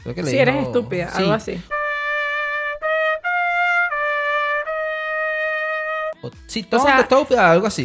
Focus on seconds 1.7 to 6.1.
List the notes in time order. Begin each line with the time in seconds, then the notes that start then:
1.70 D5
2.81 D#5
3.23 F5
3.90 D5
4.65 D#5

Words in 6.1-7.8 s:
O- sí, O sea, tonta, estúpida, algo así.